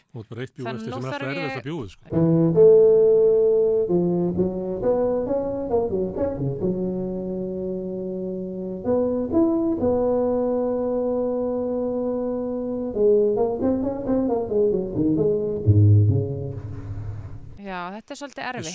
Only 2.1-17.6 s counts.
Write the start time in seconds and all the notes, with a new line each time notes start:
2.12 E3
2.54 A3
3.88 F3
4.36 F#3
4.82 B3
5.26 C#4
5.70 A#3
5.90 F#3
6.17 C#4
6.37 C#3
6.61 F#3
8.84 B3
9.32 E4
9.79 B3
12.94 G#3
13.36 A#3
13.61 C4
13.82 C#4
14.06 C4
14.28 A#3
14.49 G#3
14.71 F#3
14.95 D#3
15.16 G#3
15.65 G#2
16.08 C#3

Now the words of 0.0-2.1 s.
Já, og bara eitt bjúið eftir sem er alltaf erfitt að bjúið, sko.